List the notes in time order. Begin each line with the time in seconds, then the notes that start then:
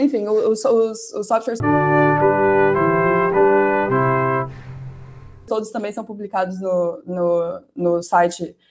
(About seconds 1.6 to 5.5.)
1.60 D3 D4 F#4 D5
2.19 G3 G4 B4
2.73 E3 E4 C5
3.04 F3
3.32 G3 D4 B4
3.88 C3 E4 C5